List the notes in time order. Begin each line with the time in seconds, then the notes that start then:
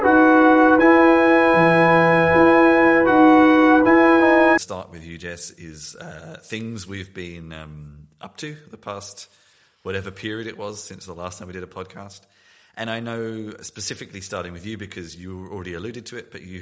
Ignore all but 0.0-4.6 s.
0.00 D#4 F#4 B4 F#5
0.78 E4 G#5
1.53 E3
2.34 E4
3.05 D#4 F#4 F#5
3.84 E4 G#5
4.19 D#4